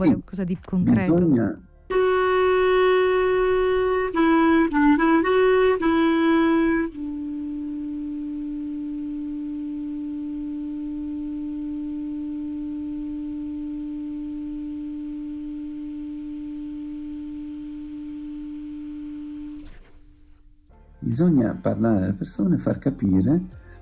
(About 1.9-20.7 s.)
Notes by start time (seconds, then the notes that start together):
1.90 F#4
4.13 E4
4.70 D4
4.97 E4
5.22 F#4
5.79 E4
6.88 D4